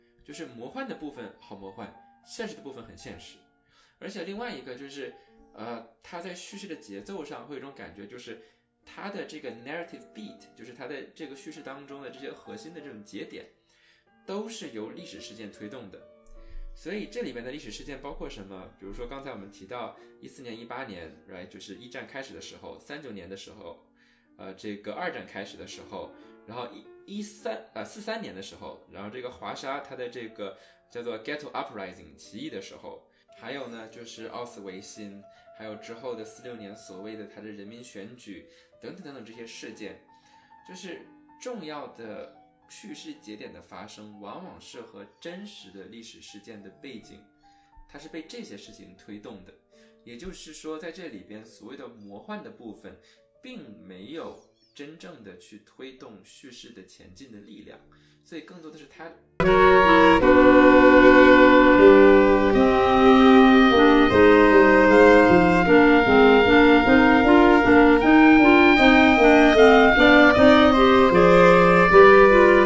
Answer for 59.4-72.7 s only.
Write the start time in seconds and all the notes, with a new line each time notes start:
59.40 F#3 F#4 A#4 C#5
59.84 E4
60.20 B3 D4 F#4 B4
61.77 G3 G4
62.53 C4 D#5
63.71 A#3 D4
64.09 G#3 D#4 C5
64.50 G3
64.88 G#3 F5
65.29 F3
65.64 A#3 D4 A#4
66.04 G#3 C4
66.45 A#3 D4
66.84 C4 D#4
67.23 D4 F4
67.61 A#3 D4
68.00 D#4 G5
68.39 D4 F4
68.76 C4 D#4 D#5
69.17 A#3 D4
69.53 A3 C4 F5
69.95 B3 D4 D5
70.34 C4 D#4 D#5
70.72 G4 C5
71.10 F3 G#4 D5
71.91 G3 G4 B4
72.30 F4